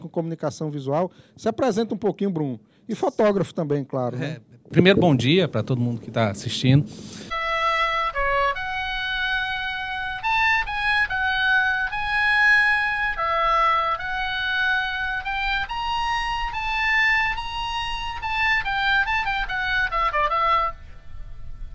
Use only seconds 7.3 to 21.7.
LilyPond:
\new Staff \with { instrumentName = "oboe" } { \time 4/4 \tempo 4 = 143 e''2 cis''4 fis''4~ | fis''2. a''4 | gis''4 fis''2 gis''4~ | gis''2 e''2 |
fis''2. g''4 | ais''2 a''2 | ais''2 a''4 g''4 | a''8 g''8 fis''4 e''8 d''8 e''4 | }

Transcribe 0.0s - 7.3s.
com comunicação visual. Se apresenta um pouquinho, Bruno. E fotógrafo também, claro. Né? É, primeiro, bom dia para todo mundo que está assistindo.